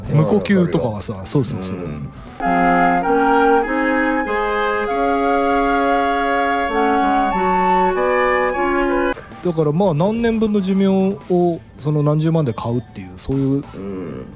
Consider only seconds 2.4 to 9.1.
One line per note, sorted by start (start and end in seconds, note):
2.40 3.05 F3
2.40 3.01 C4
2.40 3.01 G#4
2.40 3.02 F5
3.01 3.65 A#3
3.01 3.62 C#4
3.01 3.61 A#4
3.01 3.64 G5
3.61 4.26 C4
3.61 4.24 D#4
3.61 4.22 G#4
3.61 4.86 G#5
4.24 4.87 G#3
4.24 6.69 G#4
4.24 4.87 C5
4.86 6.68 C#4
4.86 7.95 C#5
4.86 6.70 F5
6.68 6.98 A3
6.68 7.31 C#4
6.68 7.30 F#5
7.02 7.32 G#3
7.30 7.94 F#3
7.30 8.54 F#4
7.30 7.92 A5
7.94 8.55 B3
7.94 8.52 D5
7.94 9.13 G#5
8.52 9.13 C#4
8.52 9.13 F4
8.52 8.83 C#5
8.88 9.13 B4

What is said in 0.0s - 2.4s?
無呼吸とかはさそうそうそう、ん。